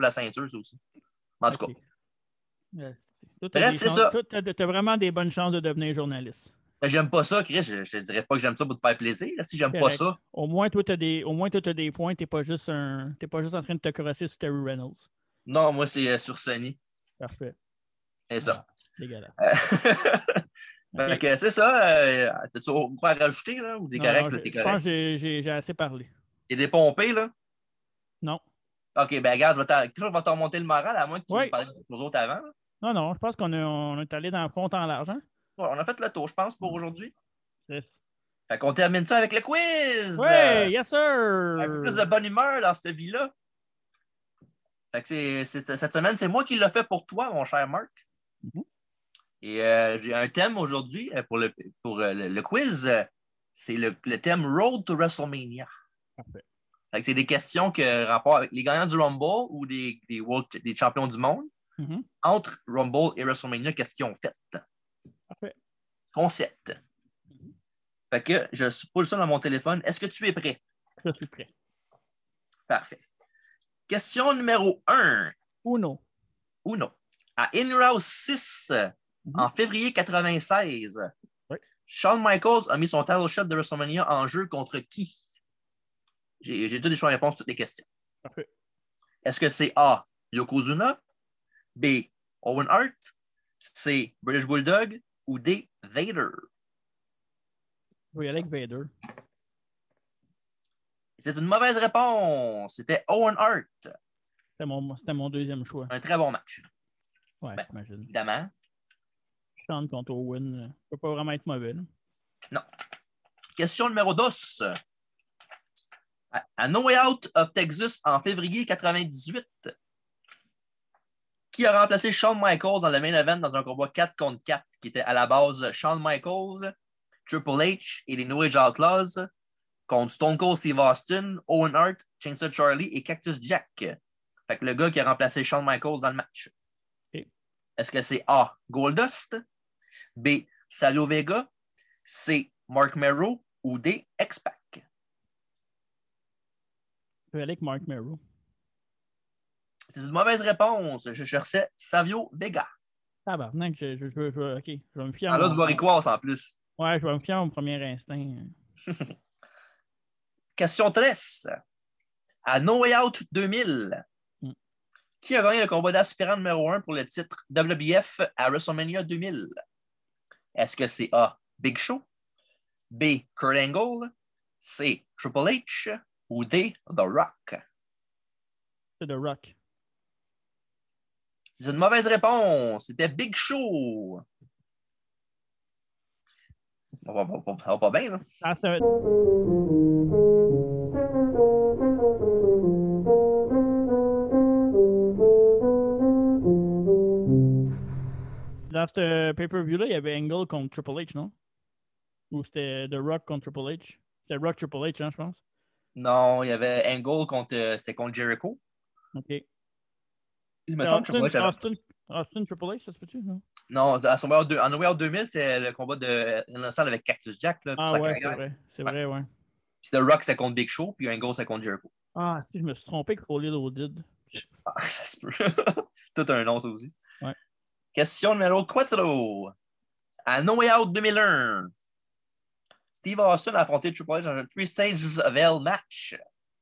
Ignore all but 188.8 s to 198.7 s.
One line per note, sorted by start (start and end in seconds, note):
188.80 189.01 A#3
189.03 189.23 G#3
189.23 189.44 G3
189.46 189.65 F3
189.65 190.07 D#3
190.10 190.49 G#3
190.49 190.91 C#3
190.94 191.12 C#4
191.12 191.33 C4
191.34 191.76 A#3
191.79 191.98 C4
191.98 192.19 A#3
192.20 192.41 G#3
192.41 192.62 G3
192.62 193.04 F3
193.06 193.48 A#3
193.49 193.87 C4
193.87 194.29 B3
194.31 194.72 C4
194.72 195.14 G3
195.18 195.60 A3
195.60 195.99 B3
195.99 196.41 C4
196.44 196.85 F3
196.85 197.25 G3
197.25 197.68 C3